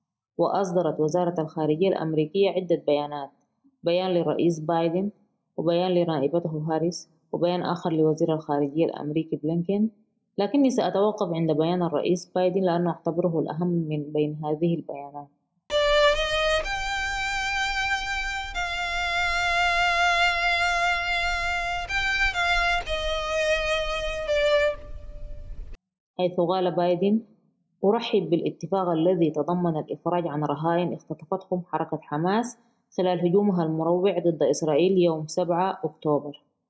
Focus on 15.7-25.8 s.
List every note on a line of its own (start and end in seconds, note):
15.70 16.15 D5
16.15 16.62 D#5
16.64 18.54 G5
18.54 21.87 F5
21.88 22.33 G5
22.33 22.81 F5
22.86 24.27 D#5
24.27 24.74 D5